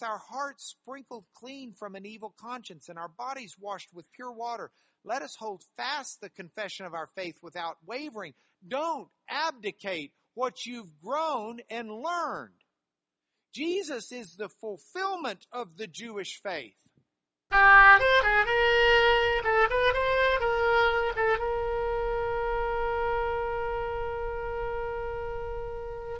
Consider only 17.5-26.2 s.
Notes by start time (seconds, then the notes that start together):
17.51 G4
17.99 C5
18.23 G#4
18.45 A#4
19.44 A4
19.70 B4
19.93 C5
20.40 A#4
21.16 A4
21.38 A#4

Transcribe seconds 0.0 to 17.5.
our hearts sprinkled clean from an evil conscience and our bodies washed with pure water, let us hold fast the confession of our faith without wavering. Don't abdicate what you've grown and learned. Jesus is the fulfillment of the Jewish faith.